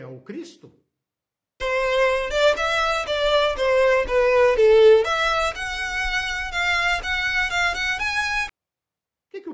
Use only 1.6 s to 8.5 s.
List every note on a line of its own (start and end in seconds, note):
1.60 2.30 C5
2.30 2.55 D5
2.57 3.06 E5
3.06 3.56 D5
3.56 4.05 C5
4.07 4.56 B4
4.56 5.04 A4
5.04 5.53 E5
5.55 6.51 F#5
6.51 7.01 F5
7.03 7.50 F#5
7.50 7.74 F5
7.74 7.99 F#5
7.99 8.48 G#5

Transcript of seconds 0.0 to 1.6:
é o Cristo? O